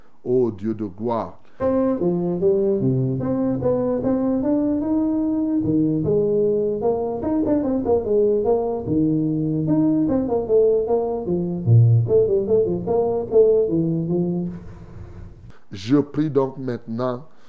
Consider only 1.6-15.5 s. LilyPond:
\new Staff \with { instrumentName = "tuba" } { \time 4/4 \tempo 4 = 149 c'4 f4 g4 c4 | c'4 b4 c'4 d'4 | dis'2 dis4 gis4~ | gis4 ais4 dis'8 d'8 c'8 ais8 |
gis4 ais4 dis2 | dis'4 c'8 ais8 a4 ais4 | f4 ais,4 a8 g8 a8 f8 | ais4 a4 e4 f4 | }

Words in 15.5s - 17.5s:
Je prie donc maintenant